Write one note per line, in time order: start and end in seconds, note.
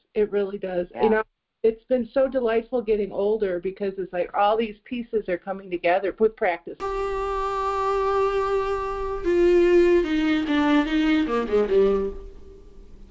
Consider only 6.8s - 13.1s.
6.80 9.24 G4
9.24 10.04 F4
10.04 10.45 D#4
10.47 10.85 D4
10.85 11.26 D#4
11.27 11.47 A#3
11.48 11.68 G#3
11.68 12.09 G3